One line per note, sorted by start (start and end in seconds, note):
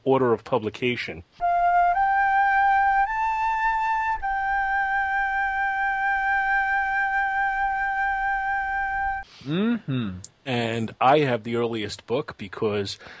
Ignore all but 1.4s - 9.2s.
1.40 1.94 F5
1.94 3.05 G5
3.05 4.18 A5
4.21 9.23 G5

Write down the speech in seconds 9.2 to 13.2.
Mm-hmm. And I have the earliest book because